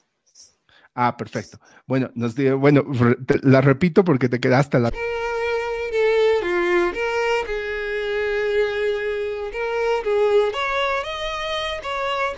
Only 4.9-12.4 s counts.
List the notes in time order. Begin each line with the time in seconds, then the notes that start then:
4.94 A#4
5.91 A4
6.42 F4
6.93 A#4
7.46 G#4
9.52 A#4
10.04 G#4
10.53 C#5
11.03 D#5
11.83 C#5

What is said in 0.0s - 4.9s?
Ah, perfecto. Bueno, nos dice, bueno, la repito porque te quedaste a la